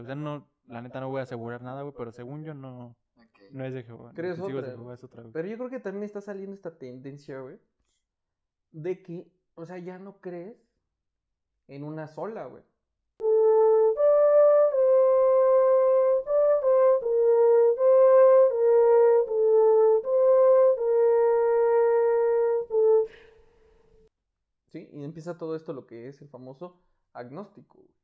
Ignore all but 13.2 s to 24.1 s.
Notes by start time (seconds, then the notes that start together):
13.20 A4
13.96 D5
14.71 C5
16.26 D5
16.62 C5
17.02 A#4
17.76 C5
18.50 A#4
19.27 A4
20.04 C5
20.77 A#4
22.70 A4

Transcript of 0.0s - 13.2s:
O sea, no, la neta no voy a asegurar nada, güey, pero según yo no, Ok. no es de Jehová. Creo es Testigos otra, de Jehová es otra, güey. Pero yo creo que también está saliendo esta tendencia, güey. De que, o sea, ya no crees en una sola, güey.